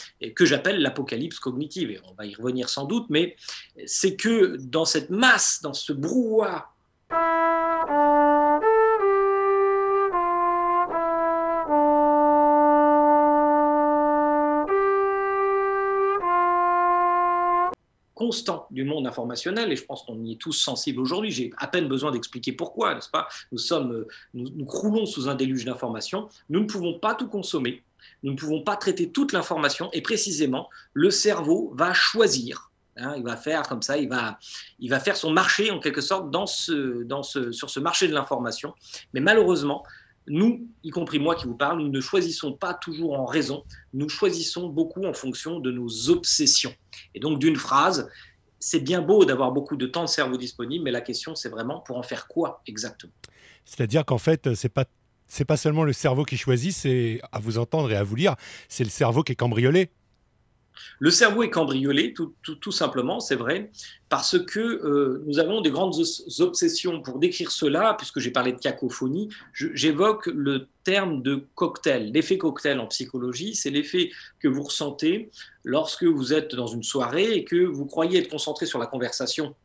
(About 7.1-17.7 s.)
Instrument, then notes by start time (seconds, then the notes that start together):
trombone
7.11 E4
7.87 D4
8.61 A4
9.00 G4
10.11 F4
10.91 E4
11.66 D4
14.67 G4
16.20 F4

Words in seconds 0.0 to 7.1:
et que j'appelle l'apocalypse cognitive. Et on va y revenir sans doute, mais c'est que dans cette masse, dans ce brouhaha